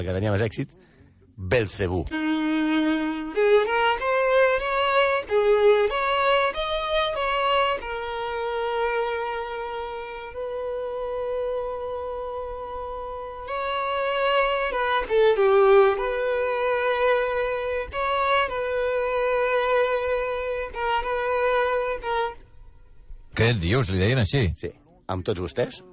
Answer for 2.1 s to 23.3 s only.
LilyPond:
\new Staff \with { instrumentName = "violin" } { \time 4/4 \tempo 4 = 95 dis'2 gis'8 ais'8 c''4 | cis''4 gis'4 cis''4 dis''4 | cis''4 ais'2.~ | ais'4 b'2.~ |
b'2 cis''2 | b'8 a'8 g'4 b'2~ | b'4 cis''4 b'2~ | b'4. ais'8 b'4. ais'8 | }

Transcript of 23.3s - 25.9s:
Què dius? Li deien així? Sí, amb tots vostès,